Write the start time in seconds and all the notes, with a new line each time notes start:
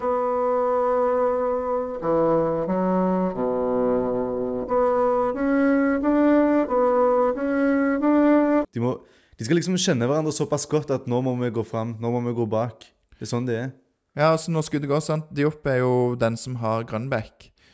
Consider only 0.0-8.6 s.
0.00 B3
2.01 E3
2.67 F#3
3.33 B2
4.67 B3
5.33 C#4
6.01 D4
6.67 B3
7.34 C#4
8.00 D4